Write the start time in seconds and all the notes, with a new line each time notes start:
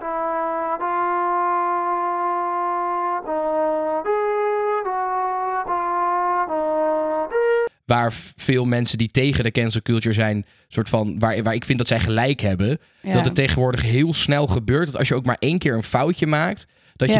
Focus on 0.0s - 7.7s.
0.00 E4
0.79 F4
3.26 D#4
4.04 G#4
4.84 F#4
5.67 F4
6.48 D#4
7.31 A#4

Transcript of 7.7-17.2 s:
waar veel mensen die tegen de cancel culture zijn, soort van, waar, waar ik vind dat zij gelijk hebben. Ja. Dat het tegenwoordig heel snel gebeurt. Dat als je ook maar één keer een foutje maakt, dat je Ja.